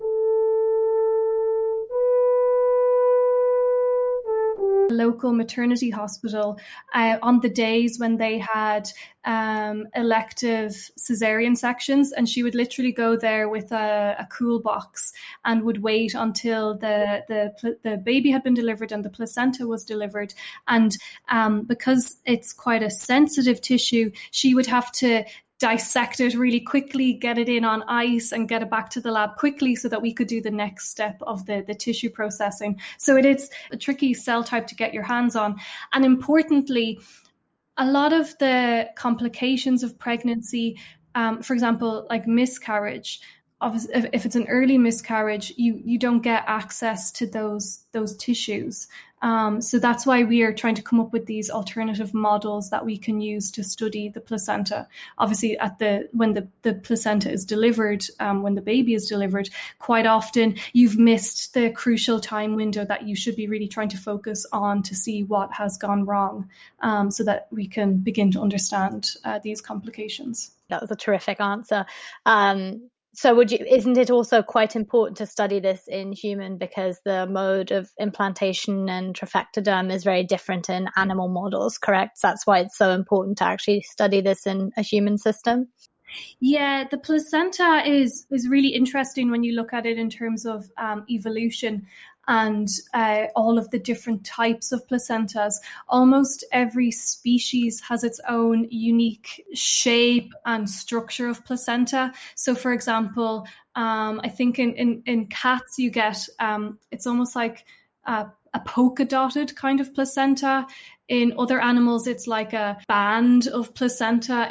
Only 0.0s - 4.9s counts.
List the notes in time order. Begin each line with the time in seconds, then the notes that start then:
0.00 A4
1.89 B4
4.24 A4
4.58 G4